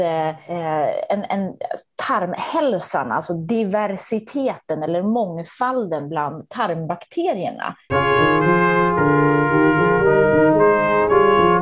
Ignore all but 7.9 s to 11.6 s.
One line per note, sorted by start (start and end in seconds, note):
7.90 8.15 C#3
7.90 10.05 F4
7.90 9.49 G#4
7.90 8.40 C#5
8.18 8.43 D#3
8.40 8.96 F3
8.40 8.93 C5
8.96 9.49 D3
8.96 10.55 A#4
9.49 9.76 D#3
9.49 9.76 G4
9.76 9.99 F3
9.76 10.02 G#4
9.99 10.26 G3
9.99 11.11 D#4
9.99 10.56 A#4
10.32 10.52 D#3
10.52 11.05 G#3
10.52 11.62 G#4
10.59 11.08 C5
11.08 11.36 G3
11.08 11.62 F4
11.08 11.61 C#5
11.38 11.62 F3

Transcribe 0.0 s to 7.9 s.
eh, eh, en, en tarmhälsan, alltså diversiteten eller mångfalden bland tarmbakterierna